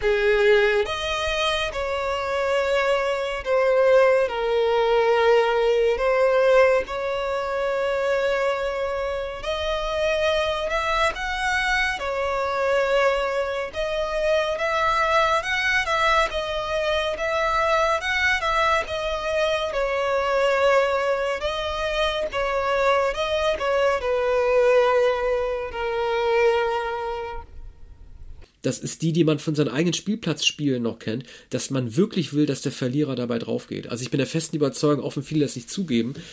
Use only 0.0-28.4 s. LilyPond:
\new Staff \with { instrumentName = "violin" } { \time 4/4 \tempo 4 = 70 gis'4 dis''4 cis''2 | c''4 ais'2 c''4 | cis''2. dis''4~ | dis''8 e''8 fis''4 cis''2 |
dis''4 e''4 fis''8 e''8 dis''4 | e''4 fis''8 e''8 dis''4 cis''4~ | cis''4 dis''4 cis''4 dis''8 cis''8 | b'2 ais'2 | }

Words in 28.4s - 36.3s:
das ist die, die man von seinen eigenen Spielplatzspielen noch kennt, dass man wirklich will, dass der Verlierer dabei draufgeht. Also ich bin der festen Überzeugung, auch wenn viele das nicht zugeben,